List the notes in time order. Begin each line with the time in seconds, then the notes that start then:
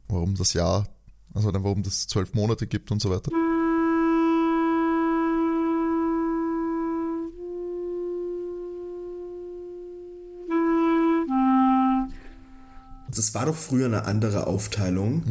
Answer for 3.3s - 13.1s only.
3.30 E4
7.30 F4
10.47 E4
11.26 C4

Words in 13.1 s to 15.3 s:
Das war doch früher eine andere Aufteilung.